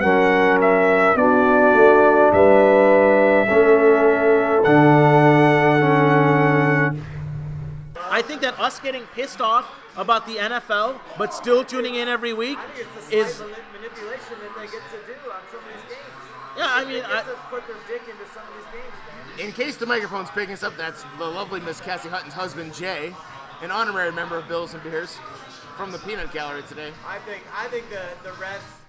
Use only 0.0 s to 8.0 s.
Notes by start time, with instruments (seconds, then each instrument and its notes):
0.00 tuba F#3, trombone C#4, horn A#4, trumpet F#5
0.61 trumpet E5
1.15 tuba B3, trombone D4, horn F#4, trumpet D5
1.73 tuba A3
2.32 tuba G3, horn B4, trumpet E5
3.47 tuba A3, trombone C#4, horn A4
4.63 tuba D3, trombone D4, trumpet F#5
5.79 trombone C#4